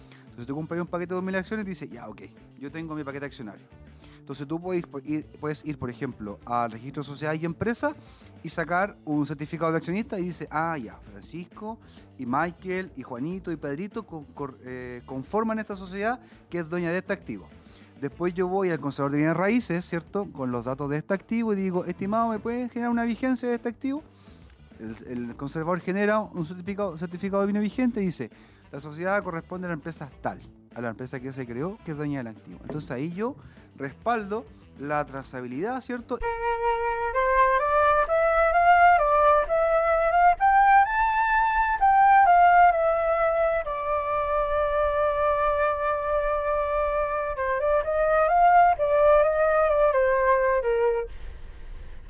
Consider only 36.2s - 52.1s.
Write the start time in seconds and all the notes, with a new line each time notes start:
36.21 A#4
37.13 C5
37.59 D5
38.07 E5
38.52 F5
38.98 D5
39.47 E5
40.11 F5
40.39 G5
40.84 A5
41.79 G5
42.25 F5
42.71 E5
43.64 D5
47.36 C5
47.60 D5
47.83 D#5
48.28 F5
48.78 D5
49.23 D#5
49.69 D5
49.92 C5
50.62 A#4